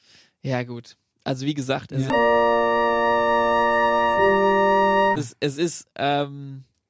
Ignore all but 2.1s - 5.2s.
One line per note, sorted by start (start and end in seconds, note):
2.10 4.15 A#3
2.10 5.16 F4
2.10 5.15 D5
2.10 5.16 A#5
4.17 5.16 G3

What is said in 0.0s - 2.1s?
Ja, gut. Also wie gesagt, es Ja.